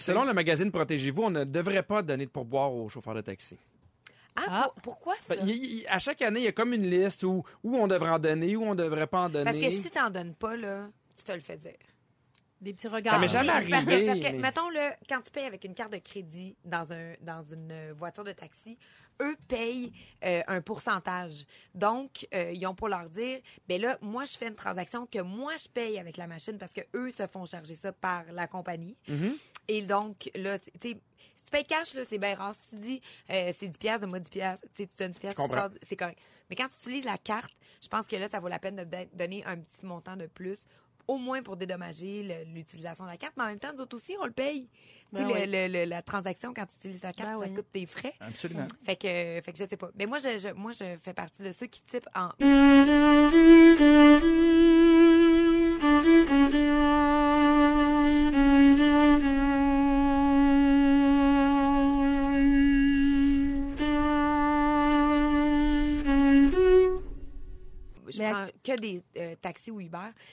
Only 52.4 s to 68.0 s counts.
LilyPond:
\new Staff \with { instrumentName = "viola" } { \time 4/4 \tempo 4 = 132 cis'4 d'4 e'4 d'4 | e'2.~ e'8 d'8 | e'8 cis'8 d'2.~ | d'4 cis'4 d'4 cis'4~ |
cis'1~ | cis'1~ | cis'4 d'2.~ | d'2 cis'4 fis'4 | }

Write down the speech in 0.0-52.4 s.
Selon le magazine Protégez-vous, on ne devrait pas donner de pourboire aux chauffeurs de taxi. Ah, Ah. pour- pourquoi ça? Il- il- à chaque année, il y a comme une liste où, où on devrait en donner, où on devrait pas en donner. Parce que si t'en donnes pas, là, tu te le fais dire. Des petits regards. Ça m'est jamais Oui, parce que- Parce que, mais- mettons, là, quand tu payes avec une carte de crédit dans, un, dans une voiture de taxi, eux payent euh, un pourcentage. Donc, euh, ils ont pour leur dire, ben là, moi, je fais une transaction que moi, je paye avec la machine parce que eux se font charger ça par la compagnie. Mm-hmm. Et donc, là, tu sais, si tu payes cash, là, c'est bien rare. Si tu dis, euh, c'est 10 piastres, de moi 10 piastres, tu sais, tu donnes 10 piastres, c'est correct. Mais quand tu utilises la carte, je pense que là, ça vaut la peine de donner un petit montant de plus au moins pour dédommager l'utilisation de la carte, mais en même temps, nous autres aussi, on le paye. Tu sais, Ben oui. le- le- la transaction, quand tu utilises la carte, Ben ça oui. coûte des frais. Absolument. Fait que, fait que je sais pas. Mais moi, je, je- moi, je fais partie de ceux qui typent en.